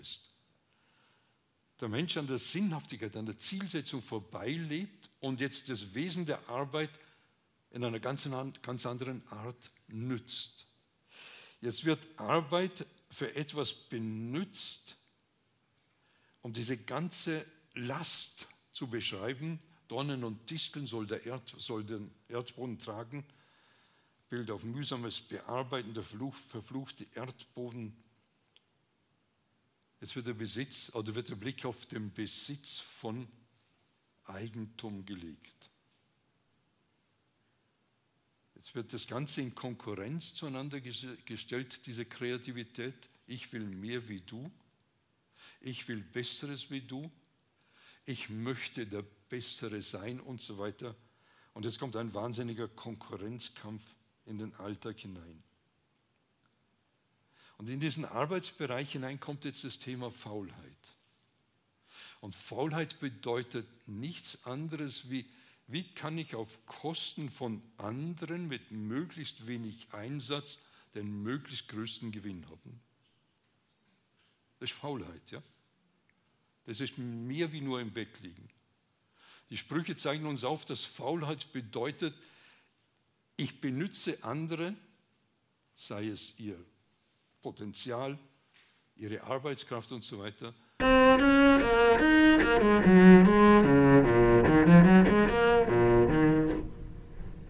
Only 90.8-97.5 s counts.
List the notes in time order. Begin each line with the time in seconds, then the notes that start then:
90.80 C4
91.20 C#4
91.60 A#3
91.99 D#4
92.42 A#3
92.61 G#3
92.85 F#3
93.25 G#3
93.64 C#3
94.03 A#2
94.46 D#3
94.66 F3
94.84 F#3
95.08 G#3
95.28 A#3
95.68 A#2
96.08 D#3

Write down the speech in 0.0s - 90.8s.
ist, der Mensch an der Sinnhaftigkeit, an der Zielsetzung vorbeilebt und jetzt das Wesen der Arbeit in einer ganz, anderen Art nützt. Jetzt wird Arbeit für etwas benutzt, um diese ganze Last zu beschreiben. Dornen und Disteln soll, der Erd, soll den Erdboden tragen. Bild auf mühsames Bearbeiten, der Fluch, verfluchte Erdboden Jetzt wird der Besitz oder wird der Blick auf den Besitz von Eigentum gelegt. Jetzt wird das Ganze in Konkurrenz zueinander gestellt, diese Kreativität. Ich will mehr wie du. ich will Besseres wie du, ich möchte der Bessere sein und so weiter. Und jetzt kommt ein wahnsinniger Konkurrenzkampf in den Alltag hinein. Und in diesen Arbeitsbereich hinein kommt jetzt das Thema Faulheit. Und Faulheit bedeutet nichts anderes wie, wie kann ich auf Kosten von anderen mit möglichst wenig Einsatz den möglichst größten Gewinn haben. Das ist Faulheit, ja. Das ist mehr wie nur im Bett liegen. Die Sprüche zeigen uns auf, dass Faulheit bedeutet, ich benütze andere, sei es ihr Potenzial, ihre Arbeitskraft und so weiter,